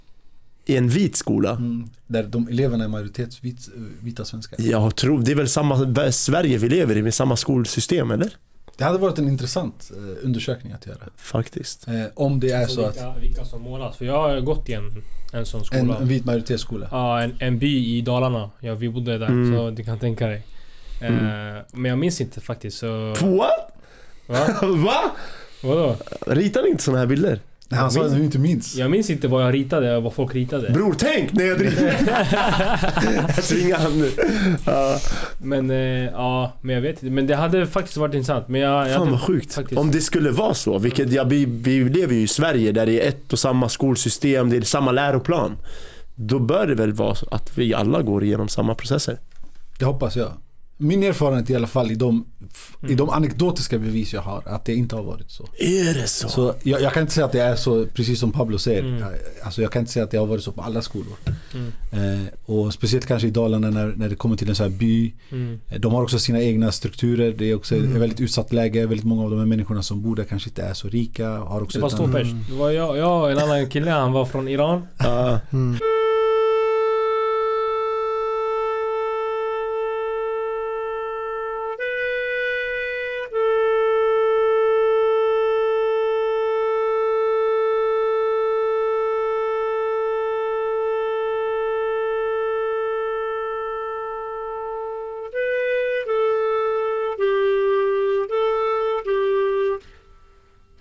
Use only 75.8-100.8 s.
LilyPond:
\new Staff \with { instrumentName = "clarinet" } { \time 4/4 \tempo 4 = 80 a'1~ | a'1 | b'2 a'2~ | a'1~ |
a'1~ | a'1~ | a'2 b'4 a'4~ | a'8 g'4. a'4 g'4 | }